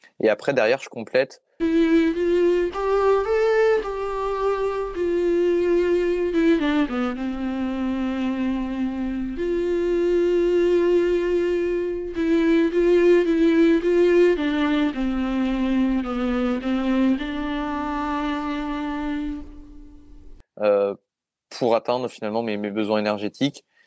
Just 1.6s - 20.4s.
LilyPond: \new Staff \with { instrumentName = "viola" } { \time 4/4 \tempo 4 = 108 e'4 f'4 g'4 a'4 | g'2 f'2~ | f'8 e'8 d'8 b8 c'2~ | c'2 f'2~ |
f'2. e'4 | f'4 e'4 f'4 d'4 | c'2 b4 c'4 | d'1 | }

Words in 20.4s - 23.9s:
euh, pour atteindre finalement mes, mes, besoins énergétiques.